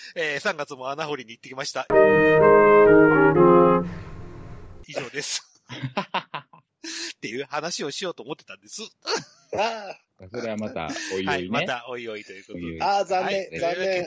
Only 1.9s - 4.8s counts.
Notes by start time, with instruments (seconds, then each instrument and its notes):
1.90 tuba G3, trombone D#4, horn A#4, trumpet D#5
2.12 tuba D#3
2.39 tuba G#3, trumpet C5
2.64 horn G#4
2.86 tuba D#3, trumpet A#4
3.12 trombone C#4, horn G4
3.33 tuba F3, trombone C4, horn F4, trumpet G#4